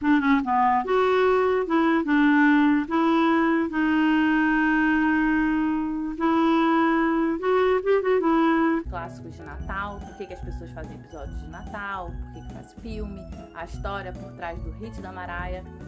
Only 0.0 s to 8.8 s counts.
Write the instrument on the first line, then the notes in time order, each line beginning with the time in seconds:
clarinet
0.01 D4
0.20 C#4
0.44 B3
0.84 F#4
1.66 E4
2.04 D4
2.87 E4
3.69 D#4
6.17 E4
7.39 F#4
7.83 G4
8.02 F#4
8.20 E4